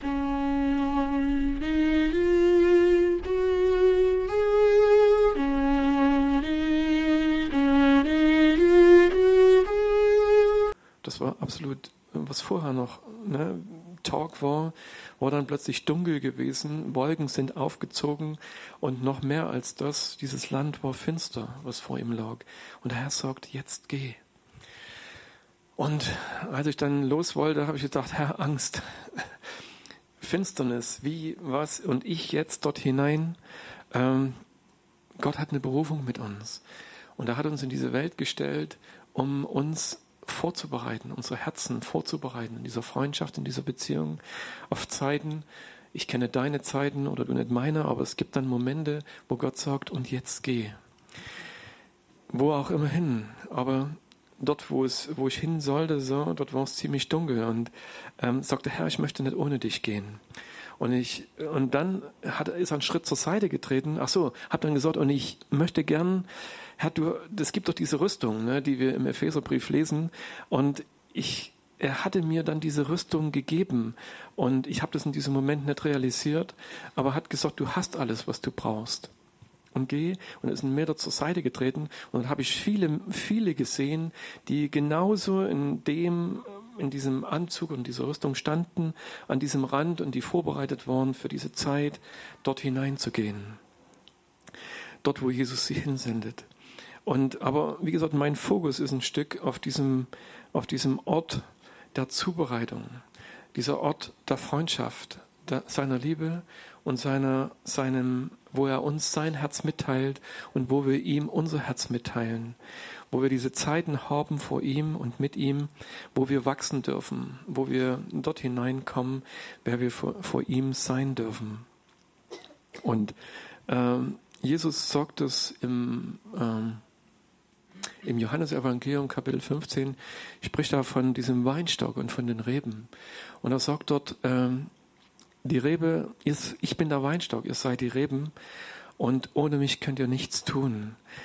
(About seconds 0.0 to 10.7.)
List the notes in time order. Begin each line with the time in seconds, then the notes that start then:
0.02 C#4
1.61 D#4
2.12 F4
3.24 F#4
4.28 G#4
5.35 C#4
6.42 D#4
7.51 C#4
8.04 D#4
8.57 F4
9.11 F#4
9.65 G#4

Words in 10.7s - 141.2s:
Das war absolut, was vorher noch ne, Tag war, war dann plötzlich dunkel gewesen, Wolken sind aufgezogen und noch mehr als das, dieses Land war finster, was vor ihm lag. Und der Herr sagt, jetzt geh. Und als ich dann los wollte, habe ich gedacht, Herr, Angst, Finsternis, wie, was, und ich jetzt dort hinein. Ähm, Gott hat eine Berufung mit uns. Und er hat uns in diese Welt gestellt, um uns vorzubereiten, unsere Herzen vorzubereiten in dieser Freundschaft, in dieser Beziehung, auf Zeiten. Ich kenne deine Zeiten oder du nicht meine, aber es gibt dann Momente, wo Gott sagt, und jetzt geh. Wo auch immer hin. Aber dort, wo es, wo ich hin sollte, so, dort war es ziemlich dunkel und ähm, sagte, Herr, ich möchte nicht ohne dich gehen. Und ich, und dann hat, ist er einen Schritt zur Seite getreten. Ach so, hab dann gesagt, und ich möchte gern, Herr, du, es gibt doch diese Rüstung, ne, die wir im Epheserbrief lesen. Und ich, er hatte mir dann diese Rüstung gegeben. Und ich habe das in diesem Moment nicht realisiert, aber hat gesagt, du hast alles, was du brauchst und gehe und ist einen Meter zur Seite getreten und dann habe ich viele, viele gesehen, die genauso in dem, in diesem Anzug und dieser Rüstung standen, an diesem Rand und die vorbereitet waren für diese Zeit, dort hineinzugehen. Dort, wo Jesus sie hinsendet. Und, aber, wie gesagt, mein Fokus ist ein Stück auf diesem, auf diesem Ort der Zubereitung, dieser Ort der Freundschaft, der, seiner Liebe und seiner, seinem, wo er uns sein Herz mitteilt und wo wir ihm unser Herz mitteilen, wo wir diese Zeiten haben vor ihm und mit ihm, wo wir wachsen dürfen, wo wir dort hineinkommen, wer wir vor, vor ihm sein dürfen. Und ähm, Jesus sagt es im, ähm, im Johannesevangelium Kapitel 15, spricht er von diesem Weinstock und von den Reben. Und er sagt dort, ähm, die Rebe ist, ich bin der Weinstock, ihr seid die Reben und ohne mich könnt ihr nichts tun.